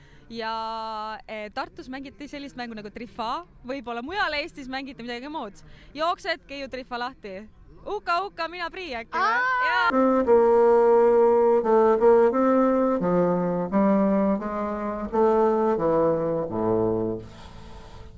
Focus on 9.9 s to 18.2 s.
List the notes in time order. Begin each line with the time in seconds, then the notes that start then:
9.90 C4
10.25 A#3
11.62 A3
11.99 A#3
12.31 C4
13.00 F3
13.70 G3
14.39 G#3
15.12 A3
15.77 E3
16.49 A2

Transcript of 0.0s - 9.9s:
ja eh, Tartus mängiti sellist mängu nagu Trifa, võib-olla mujal Eestis mängiti midagi muud. jooksed, keiu Trifa lahti Uka-Uka, mina Prii äkki või?